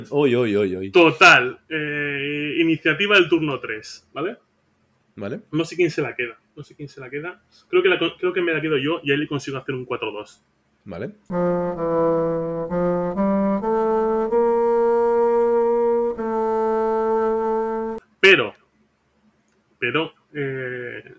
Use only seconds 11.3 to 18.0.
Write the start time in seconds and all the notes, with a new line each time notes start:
11.30 F3
11.75 E3
12.69 F3
13.15 G3
13.60 A3
14.30 A#3
16.17 A3